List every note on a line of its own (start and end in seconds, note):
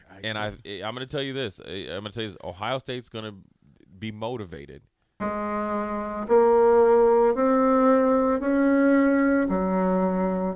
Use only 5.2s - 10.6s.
5.20 6.27 G#3
6.28 7.34 A#3
7.34 8.39 C4
8.39 9.47 C#4
9.49 10.55 F#3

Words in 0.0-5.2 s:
I and I I'm going to tell you this. Eh, I'm going to tell you this. Ohio State's going to be motivated